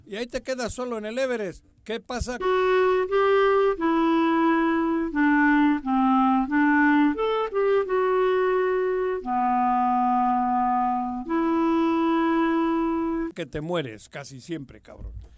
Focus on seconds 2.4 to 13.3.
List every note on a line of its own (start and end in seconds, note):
2.40 3.08 F#4
3.08 3.76 G4
3.77 5.11 E4
5.11 5.79 D4
5.82 6.47 C4
6.47 7.14 D4
7.14 7.48 A4
7.51 7.85 G4
7.85 9.22 F#4
9.22 11.25 B3
11.25 13.30 E4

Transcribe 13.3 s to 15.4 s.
Que te mueres casi siempre, cabrón.